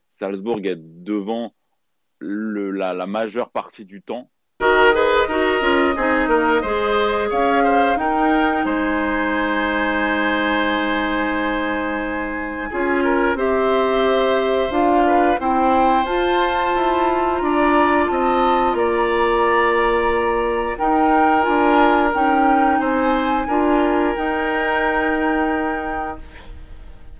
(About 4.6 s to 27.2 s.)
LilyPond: <<
  \new Staff \with { instrumentName = "flute" } { \time 4/4 \tempo 4 = 89 dis''1 | f''4 g''4 gis''2~ | gis''1~ | gis''4 e''2 f''4 |
g''4 a''2 ais''4 | a''4 ais''2. | g''4 gis''4 g''4 gis''4~ | gis''4 g''2. | }
  \new Staff \with { instrumentName = "oboe" } { \time 4/4 ais'8 b'8 ais'4 gis'8 ais'8 c''4 | cis''8 c''8 ais'4 c''2~ | c''1 | gis'8 ais'8 c''2~ c''8 b'8 |
c''2. d''4 | dis''4 d''2. | ais'2. c''4 | ais'1 | }
  \new Staff \with { instrumentName = "clarinet" } { \time 4/4 fis'8 gis'8 fis'8 f'8 dis'4 gis'4~ | gis'4 dis'2.~ | dis'1 | f'4 g'2 f'4 |
e'4 f'2.~ | f'1 | dis'4 f'4 dis'2 | f'4 dis'2. | }
  \new Staff \with { instrumentName = "bassoon" } { \time 4/4 dis4 dis'8 cis'8 c'8 ais8 gis4 | cis'4 dis'4 gis2~ | gis1 | cis'4 c'2 d'4 |
c'4 f'4 e'4 d'4 | c'4 ais2. | dis'4 d'4 cis'4 c'4 | d'4 dis'2. | }
>>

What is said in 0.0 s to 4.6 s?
Salzbourg être devant la, majeure partie du temps